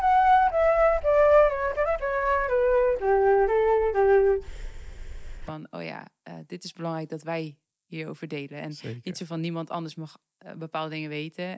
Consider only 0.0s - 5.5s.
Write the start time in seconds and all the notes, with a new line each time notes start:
0.00 F#5
0.50 E5
1.03 D5
1.49 C#5
1.76 D5
1.85 E5
2.00 C#5
2.48 B4
3.00 G4
3.47 A4
3.93 G4